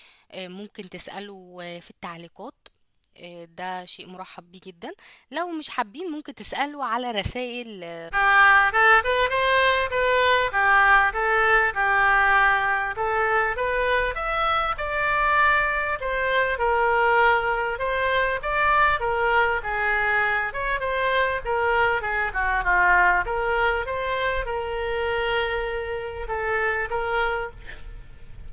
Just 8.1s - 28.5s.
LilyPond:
\new Staff \with { instrumentName = "oboe" } { \time 4/4 \tempo 4 = 99 g'4 a'8 b'8 c''4 b'4 | g'4 a'4 g'2 | a'4 b'4 e''4 d''4~ | d''4 c''4 ais'2 |
c''4 d''4 ais'4 gis'4~ | gis'8 cis''8 c''4 ais'4 gis'8 fis'8 | f'4 ais'4 c''4 ais'4~ | ais'2 a'4 ais'4 | }